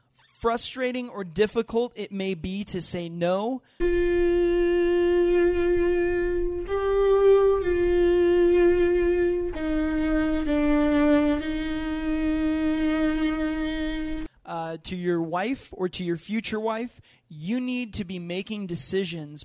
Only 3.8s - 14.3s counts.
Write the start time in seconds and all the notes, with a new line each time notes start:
3.80 F4
6.67 G4
7.62 F4
9.54 D#4
10.46 D4
11.40 D#4